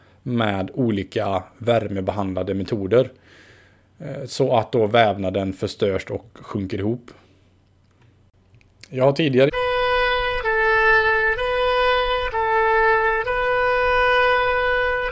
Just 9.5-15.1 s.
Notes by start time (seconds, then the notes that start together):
9.52 B4
10.43 A4
11.37 B4
12.32 A4
13.25 B4